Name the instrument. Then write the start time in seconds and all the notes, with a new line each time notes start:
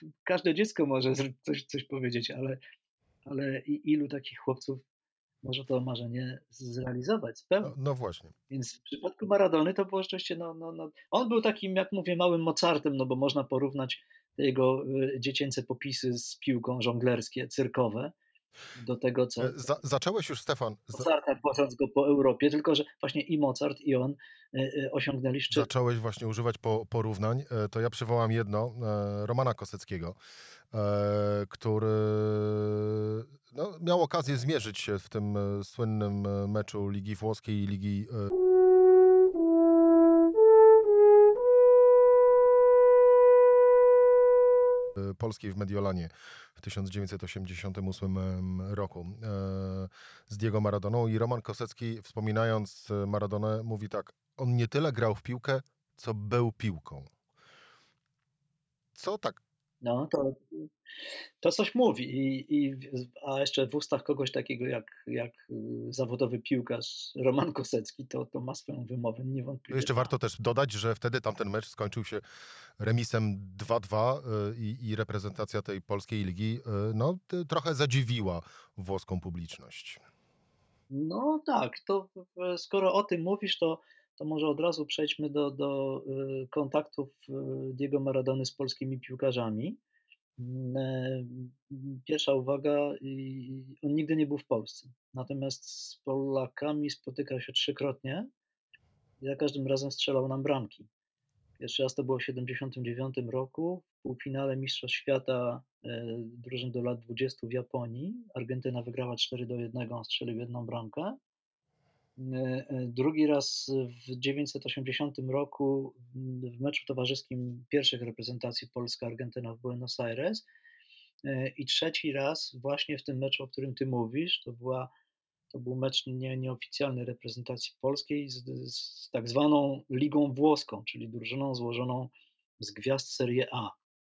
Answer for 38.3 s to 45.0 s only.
horn
38.30 F#4
39.33 E4
40.33 A4
40.83 G#4
41.35 B4